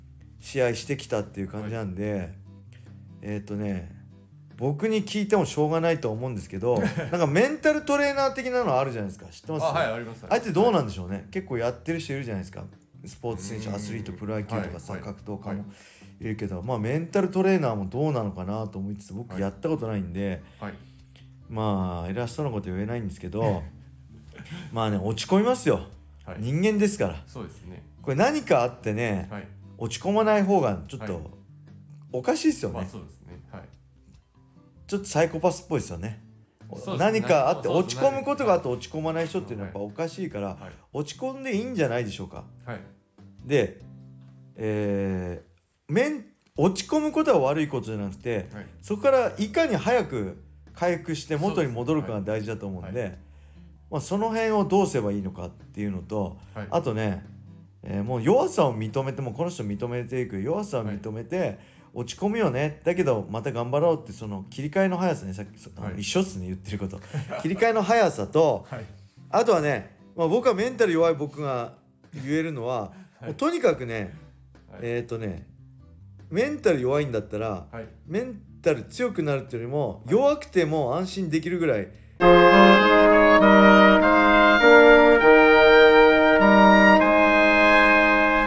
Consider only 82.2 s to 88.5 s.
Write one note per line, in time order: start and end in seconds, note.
82.20 82.51 F3
82.20 82.79 F4
82.20 83.41 G#4
82.20 83.09 C5
82.51 82.79 G3
82.79 83.39 G#3
82.79 84.60 D#4
83.11 83.40 C#5
83.39 83.99 G3
83.39 84.01 A#4
83.39 84.00 D#5
84.00 84.60 G#3
84.00 84.59 C5
84.00 85.19 F5
84.59 85.20 A#3
84.59 85.20 D4
84.59 86.99 A#4
85.19 86.39 D#3
85.19 88.47 D#4
85.19 86.39 G5
86.39 86.99 G3
86.39 87.00 A#5
86.99 88.47 G#3
86.99 88.47 C5
86.99 88.47 G#5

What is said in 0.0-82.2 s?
試合してきたっていう感じなんで、えっ、とね僕に聞いてもしょうがないと思うんですけどなんかメンタルトレーナー的なのあるじゃないですか。知ってます？あはいあります。あいつどうなんでしょうね、結構やってる人いるじゃないですかスポーツ選手うんアスリートプロ野球とかさ、格闘家もい。るけど、まあメンタルトレーナーもどうなのかなと思いつつ僕はいやったことないんで、はい。まあ偉そうなこと言えないんですけどまあね落ち込みますよ、はい。人間ですから。そうですね。これ何かあってね、はい。落ち込まない方がちょっはい。とおかしいですよね、まあそうですね。はい。ちょっとサイコパスっぽいですよね何かあって落ち込むことがあって落ち込まない人っていうのはやっぱはおかしいから、はい。落ち込んでいいんじゃないでしょうか。はい。で、えー、落ち込むことは悪いことじゃなくて、はい。そこからいかに早く回復して元に戻るかが大事だと思うんで、はい。まあ、その辺をどうすればいいのかっていうのと、はい。あとね、えーもう弱さを認めてもうこの人認めていく弱さを認めて、落ち込むよね。だけどまた頑張ろうってその切り替えの速さね。さっきはい。一緒っすね言ってること。切り替えの速さとはい。あとはね、まあ、僕はメンタル弱い僕が言えるのは、もうとにかくね、はい。えっ、とねメンタル弱いんだったら、はい。メンタル強くなるっていうよりも弱くても安心できるぐらい